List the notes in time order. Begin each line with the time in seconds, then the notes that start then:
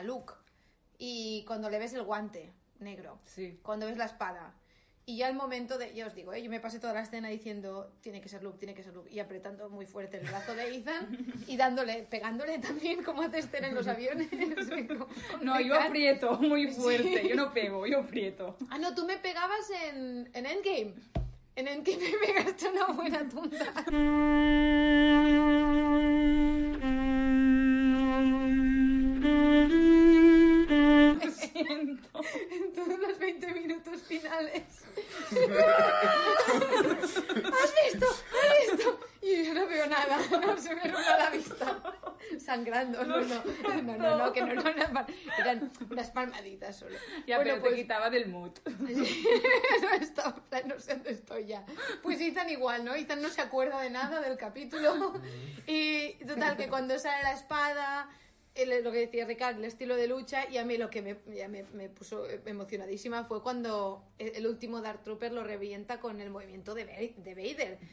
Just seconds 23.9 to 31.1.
23.90 D4
26.79 C4
29.22 D4
29.69 E4
30.69 D4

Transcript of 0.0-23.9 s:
Luke, y cuando le ves el guante negro, Sí. cuando ves la espada, y ya el momento de, ya os digo, ¿eh? yo me pasé toda la escena diciendo, tiene que ser Luke, tiene que ser Luke, y apretando muy fuerte el brazo de Ethan, y dándole, pegándole también como hace Esther en los aviones. No, yo aprieto muy fuerte. Yo no pego, yo aprieto. Ah, no, tú me pegabas en, en Endgame. En Endgame me pegaste una buena tunda.